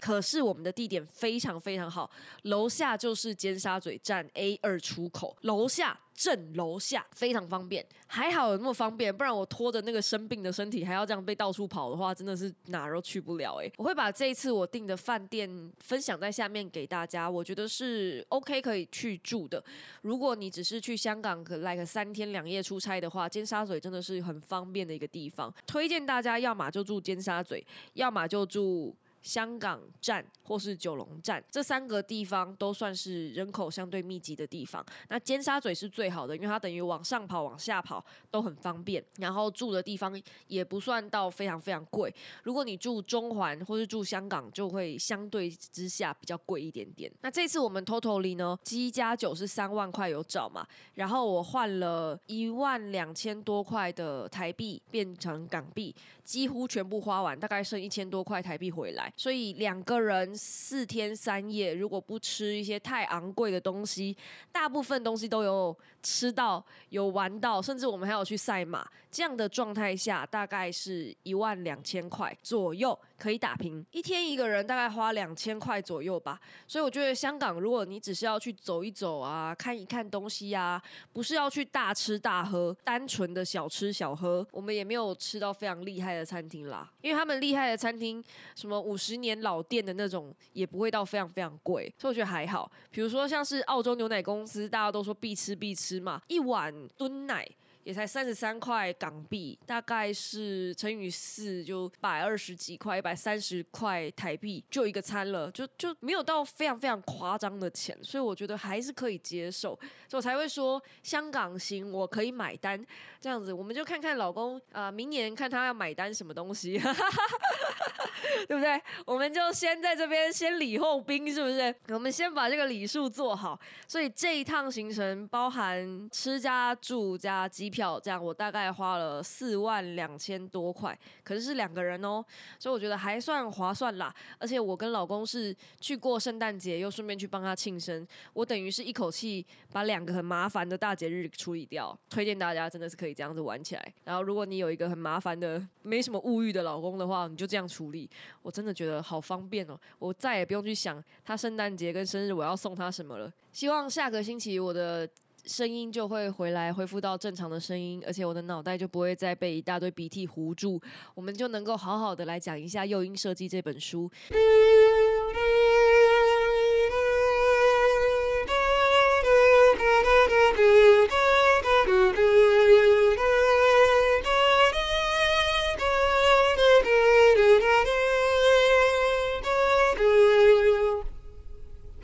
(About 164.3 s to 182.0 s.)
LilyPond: \new Staff \with { instrumentName = "violin" } { \time 4/4 \tempo 4 = 115 a'2 ais'2~ | ais'4 b'2. | cis''4. b'4 ais'8 b'8 ais'8 | gis'4 cis''4 b'8 fis'8 gis'4~ |
gis'4 b'2 cis''4 | dis''2 cis''4. c''8 | ais'4 gis'8 ais'8 c''2~ | c''4 cis''4 gis'2 | }